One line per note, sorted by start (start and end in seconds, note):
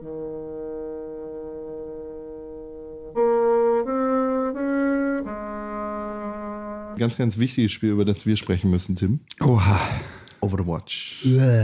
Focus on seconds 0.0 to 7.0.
0.00 3.14 D#3
3.14 3.84 A#3
3.84 4.53 C4
4.53 5.23 C#4
5.25 6.97 G#3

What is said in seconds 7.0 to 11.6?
ganz, ganz wichtiges Spiel, über das wir sprechen müssen, Tim. Oha. Overwatch.